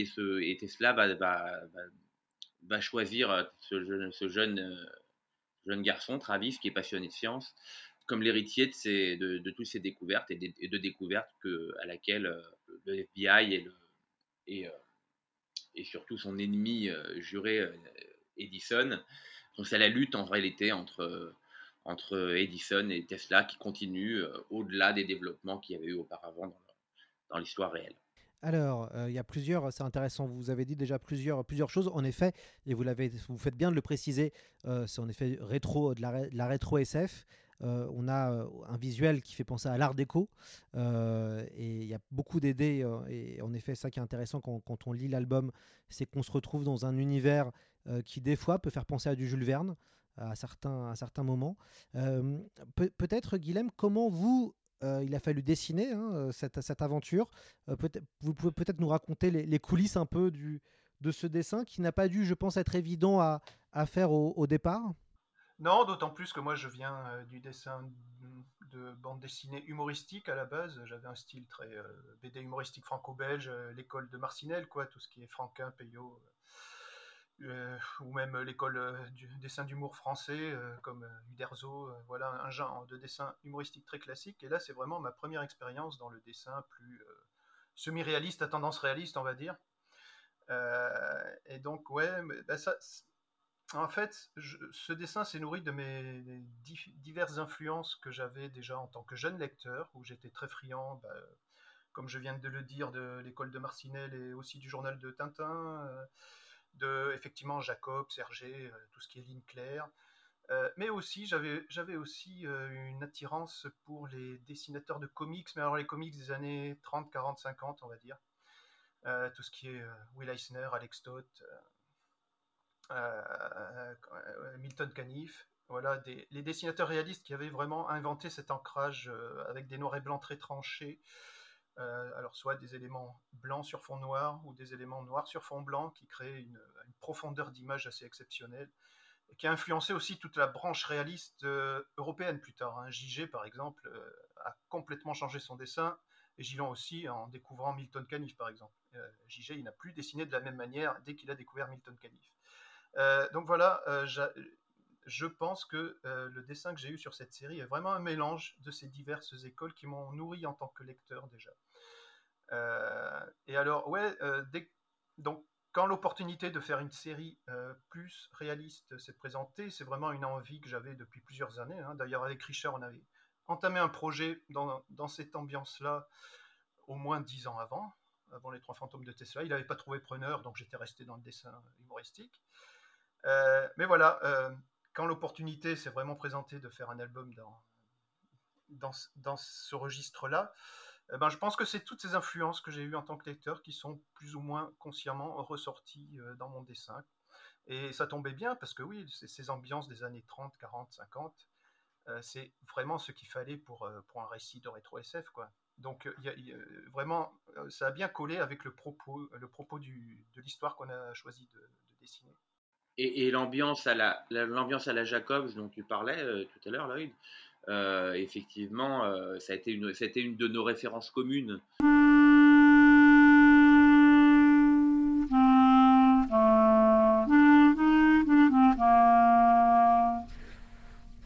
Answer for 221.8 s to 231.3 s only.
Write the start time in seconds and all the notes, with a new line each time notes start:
221.80 D4
225.28 C4
226.28 A3
227.27 D4
227.74 D#4
228.25 D4
228.49 C4
228.77 A#3